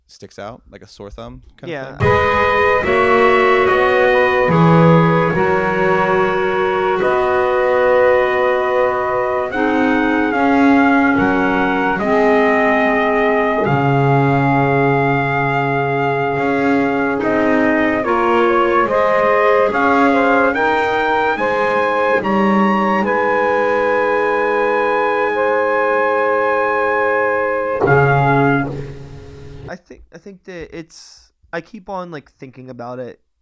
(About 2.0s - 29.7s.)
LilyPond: <<
  \new Staff \with { instrumentName = "trumpet" } { \time 4/4 \tempo 4 = 72 dis''4 e''4 dis''4 cis''4~ | cis''2 dis''2~ | dis''4 fis''4 f''4 fis''4 | dis''2 f''2~ |
f''2~ f''16 dis''4 cis''8.~ | cis''16 dis''4 f''4 g''4 gis''8.~ | gis''16 ais''4 gis''2~ gis''8.~ | gis''2. f''4 | }
  \new Staff \with { instrumentName = "saxophone" } { \time 4/4 b'4 cis''4. b'4. | ais'2 b'2~ | b'4 gis'2 ais'4 | gis'1~ |
gis'2.~ gis'16 ais'8 cis''16~ | cis''16 c''4 cis''8 c''8 ais'4 c''8.~ | c''16 cis''4 b'2~ b'8. | c''2. gis'4 | }
  \new Staff \with { instrumentName = "clarinet" } { \time 4/4 gis'4 fis'2 gis'4 | fis'1~ | fis'4 dis'4 cis'2 | c'2 cis'2~ |
cis'2~ cis'16 dis'4 f'8.~ | f'16 gis'2 dis'4.~ dis'16~ | dis'1~ | dis'2. cis'4 | }
  \new Staff \with { instrumentName = "double bass" } { \time 4/4 gis4 ais4 b4 e4 | fis2 b2~ | b4 c'4 cis'4 fis4 | gis2 cis2~ |
cis4~ cis16 cis'4 c'4 ais8.~ | ais16 gis4 cis'4 dis'4 gis8.~ | gis16 g4 gis2~ gis8.~ | gis2. cis4 | }
>>